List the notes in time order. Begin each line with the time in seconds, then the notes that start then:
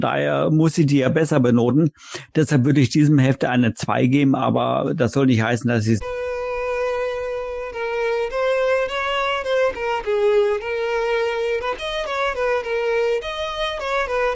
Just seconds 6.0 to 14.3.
6.01 B4
7.72 A#4
8.30 C5
8.88 C#5
9.44 C5
9.74 A#4
10.05 G#4
10.60 A#4
11.61 B4
11.78 D#5
12.06 C#5
12.35 B4
12.63 A#4
13.21 D#5
13.79 C#5
14.07 B4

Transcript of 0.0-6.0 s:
daher muss ich die ja besser benoten. Deshalb würde ich diesem Hefte eine 2 geben, aber das soll nicht heißen, dass ich